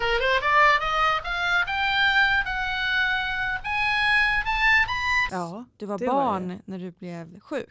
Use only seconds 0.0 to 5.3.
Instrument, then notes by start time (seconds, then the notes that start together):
oboe
0.00 A#4
0.20 C5
0.41 D5
0.80 D#5
1.24 F5
1.67 G5
2.45 F#5
3.64 G#5
4.45 A5
4.87 B5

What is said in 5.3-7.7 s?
Ja, du var var barn jag. när du blev sjuk.